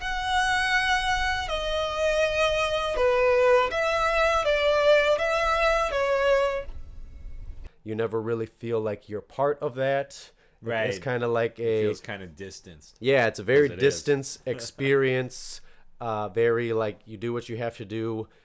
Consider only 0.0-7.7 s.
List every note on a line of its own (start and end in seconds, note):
0.00 1.48 F#5
1.48 2.96 D#5
2.96 3.70 B4
3.70 4.44 E5
4.44 5.18 D5
5.18 5.91 E5
5.91 6.65 C#5